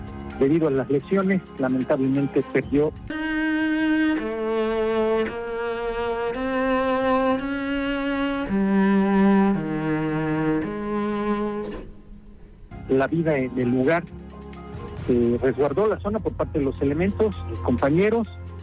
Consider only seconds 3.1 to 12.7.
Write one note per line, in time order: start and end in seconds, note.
3.10 4.17 D#4
4.19 5.26 A3
5.28 6.34 A#3
6.34 7.39 C4
7.39 8.46 C#4
8.49 9.54 G3
9.54 10.61 D#3
10.64 11.71 G#3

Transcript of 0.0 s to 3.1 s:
debido a las lesiones. Lamentablemente perdió